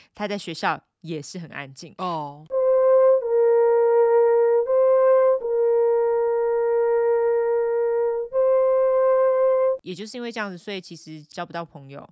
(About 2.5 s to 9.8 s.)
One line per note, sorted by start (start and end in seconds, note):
2.50 3.21 C5
3.21 4.66 A#4
4.66 5.39 C5
5.41 8.31 A#4
8.31 9.78 C5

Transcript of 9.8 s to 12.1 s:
也就是因为这样子，所以其实交不到朋友。